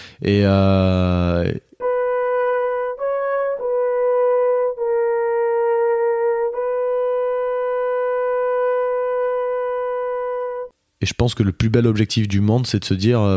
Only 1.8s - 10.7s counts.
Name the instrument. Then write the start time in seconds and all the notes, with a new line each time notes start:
horn
1.80 B4
2.98 C#5
3.59 B4
4.77 A#4
6.53 B4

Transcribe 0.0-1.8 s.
Et, euh,